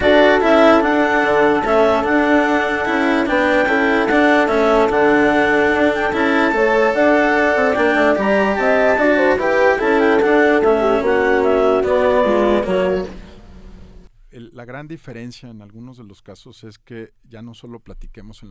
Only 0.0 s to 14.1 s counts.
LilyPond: <<
  \new Staff \with { instrumentName = "clarinet" } { \time 4/4 \tempo 4 = 147 d''4 e''4 fis''2 | e''4 fis''2. | g''2 fis''4 e''4 | fis''2~ fis''8 g''8 a''4~ |
a''4 fis''2 g''4 | ais''4 a''2 g''4 | a''8 g''8 fis''4 e''4 fis''4 | e''4 d''2 cis''4 | }
  \new Staff \with { instrumentName = "horn" } { \time 4/4 a'1~ | a'1 | b'4 a'2.~ | a'1 |
cis''4 d''2.~ | d''4 dis''4 d''8 c''8 b'4 | a'2~ a'8 g'8 fis'4~ | fis'2 f'4 fis'4 | }
  \new Staff \with { instrumentName = "cello" } { \time 4/4 fis'4 e'4 d'2 | cis'4 d'2 e'4 | d'4 e'4 d'4 cis'4 | d'2. e'4 |
a'2. d'4 | g'2 fis'4 g'4 | e'4 d'4 cis'2~ | cis'4 b4 gis4 ais4 | }
  \new Staff \with { instrumentName = "bassoon" } { \time 4/4 d'4 cis'4 d'4 d4 | a4 d'2 cis'4 | b4 cis'4 d'4 a4 | d2 d'4 cis'4 |
a4 d'4. c'8 ais8 a8 | g4 c'4 d'4 e'4 | cis'4 d'4 a4 ais4~ | ais4 b2 fis4 | }
>>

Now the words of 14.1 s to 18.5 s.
la gran diferencia en algunos de los casos es que ya no solo platiquemos en